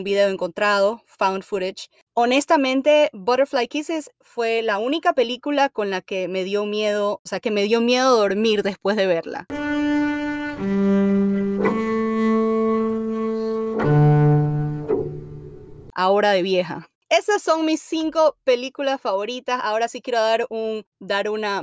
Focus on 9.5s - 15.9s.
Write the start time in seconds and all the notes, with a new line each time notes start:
9.50 D4
10.58 G3
11.66 A3
13.83 D3